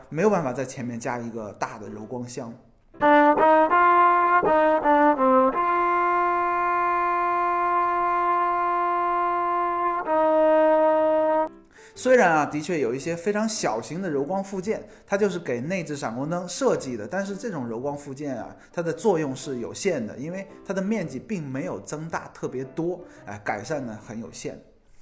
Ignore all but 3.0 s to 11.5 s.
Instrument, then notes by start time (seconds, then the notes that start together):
trombone
3.00 D4
3.38 D#4
3.70 F4
4.45 D#4
4.83 D4
5.17 C4
5.53 F4
10.05 D#4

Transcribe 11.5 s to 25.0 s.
虽然啊，的确有一些非常小型的柔光附件，它就是给内置闪光灯设计的，但是这种柔光附件啊，它的作用是有限的，因为它的面积并没有增大特别多，哎，改善呢很有限。